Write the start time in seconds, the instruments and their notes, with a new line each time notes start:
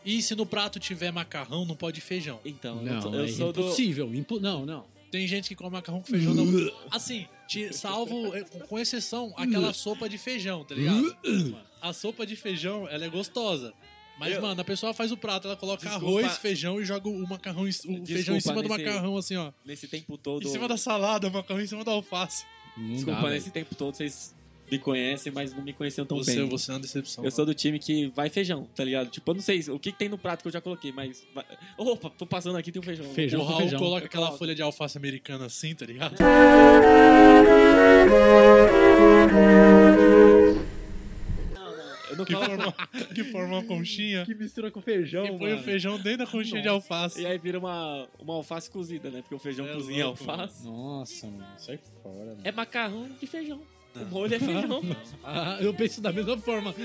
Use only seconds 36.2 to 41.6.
36.20 cello B3 D4, horn B4, flute G#5
36.53 horn A4
36.81 cello C4 D#4, flute F#5
37.14 horn G#4
37.45 cello C#4 E4, flute E5
37.73 cello F#4, horn A#4
38.06 cello G#3 G#4, horn C5, flute D#5
38.68 cello A#3 E4, horn G4, flute C#5
38.97 cello G#3, horn G#4
39.28 cello G3 D#4, horn A#4, flute D#5
39.92 cello G#3, horn G#4, flute B4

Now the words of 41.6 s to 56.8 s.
Não, não. Eu não Que coloco. forma, que forma uma conchinha. Que mistura com feijão, E põe o feijão dentro da conchinha de alface. E aí vira uma, uma alface cozida, né? Porque o feijão É cozinha louco, alface. Nossa, mano, sai fora. Mano. É macarrão de feijão. O molho é feijão. Ah, eu penso da mesma forma.